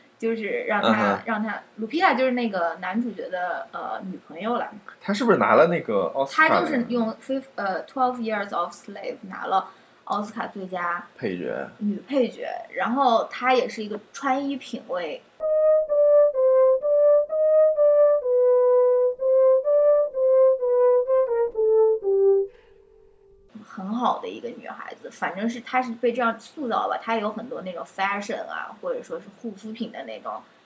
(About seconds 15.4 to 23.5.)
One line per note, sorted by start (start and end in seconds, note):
15.40 15.87 D#5
15.88 16.33 D5
16.33 16.80 C5
16.81 17.28 D5
17.29 17.75 D#5
17.75 18.21 D5
18.21 19.16 B4
19.19 19.63 C5
19.63 20.11 D5
20.13 20.58 C5
20.58 21.06 B4
21.06 21.27 C5
21.27 21.51 A#4
21.54 22.01 A4
22.02 22.49 G4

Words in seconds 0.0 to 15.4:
就是让他让他鲁皮塔就是那个男主角的呃女朋友了。他是不是拿了那个奥斯卡？他就是用《fifth 呃 Twelve Years of Slave》拿了 奥斯卡最佳配角女配角。然后她也是一个穿衣品味